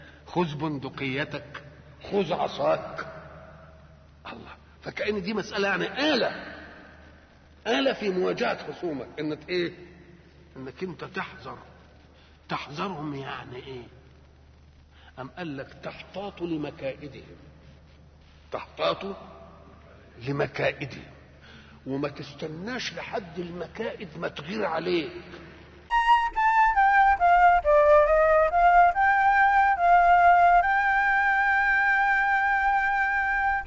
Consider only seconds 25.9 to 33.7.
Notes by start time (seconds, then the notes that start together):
25.90 A#5
26.35 A5
26.75 G5
27.18 F5
27.63 D5
28.06 D#5
28.50 F5
28.94 G5
29.77 F5
30.62 G5